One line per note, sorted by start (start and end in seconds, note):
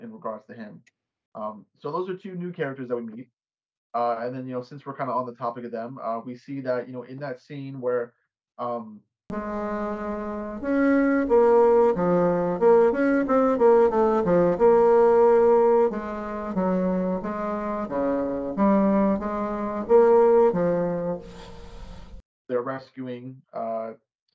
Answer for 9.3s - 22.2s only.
9.30 10.60 G#3
10.60 11.26 C#4
11.28 11.94 A#3
11.95 12.59 F3
12.59 12.91 A#3
12.91 13.24 C#4
13.27 13.58 C4
13.58 13.89 A#3
13.89 14.22 A3
14.24 14.57 F3
14.58 15.90 A#3
15.90 16.54 G#3
16.54 17.20 F#3
17.22 17.88 G#3
17.88 18.54 C#3
18.56 19.19 G3
19.19 19.85 G#3
19.88 20.52 A#3
20.52 21.18 F3